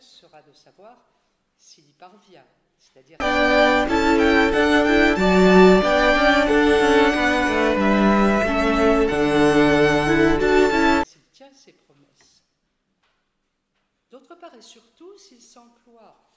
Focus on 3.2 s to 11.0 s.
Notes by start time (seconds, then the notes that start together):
3.20 B3 D4 D5 G5
3.87 C#4 E4 A4 A5
4.18 G5
4.52 D4 F#5
4.84 E4 G5
5.15 F#3 F#4 D5 A5
5.81 B3 D4 G5
6.15 C#4
6.46 D4 A4 F#5
6.80 C#4
7.14 B3 B4
7.47 A3
7.75 G3 E5
8.42 A3 C#4 A4
9.07 D3 D4 F#5
10.06 E4
10.37 D4 F#4 A5
10.70 C#4 E4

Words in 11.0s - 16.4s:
s'il tient ses promesses. D'autre part et surtout, s'il s'emploie